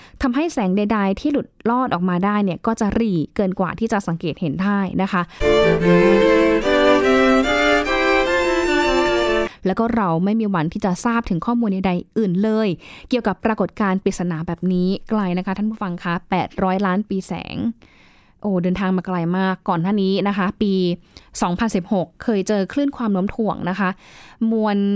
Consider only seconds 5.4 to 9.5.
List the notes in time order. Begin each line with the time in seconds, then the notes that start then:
5.40 D3 A3 F4 D5
5.62 E3 G4
5.79 F3 F4 A4
5.85 C5
6.00 G3
6.21 A3 E4
6.61 B3 D4 G4 D5
7.01 C4 E5
7.42 D4 G#4 D5 F5
7.85 E4 G4 C5 G5
8.25 F4 A5
8.46 E4
8.66 D4 D5
8.85 C4
9.07 A#3
9.25 A3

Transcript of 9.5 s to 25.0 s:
แล้วก็เราไม่มีวันที่จะทราบถึงข้อมูลใดๆอื่นเลยเกี่ยวกับปรากฏการณ์ปริศนาแบบนี้ไกลนะคะ ท่านผู้ฟังคะ 800 ล้านปีแสง โอ้เดินทางมาไกลมากก่อนหน้านี้นะคะ ปี 2016 เคยเจอคลื่นความโน้มถ่วงนะคะ มวล